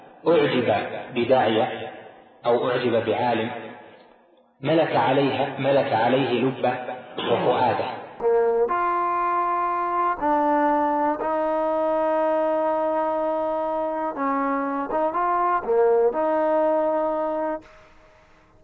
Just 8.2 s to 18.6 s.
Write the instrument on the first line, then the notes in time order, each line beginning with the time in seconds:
trombone
8.20 A#3
8.68 F4
10.20 D4
11.20 D#4
14.15 C#4
14.91 D#4
15.13 F4
15.64 A#3
16.12 D#4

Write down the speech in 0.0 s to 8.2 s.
أعجب بداعية أو أعجب بعالم ملك عليها ملك عليه لبه وفؤاده.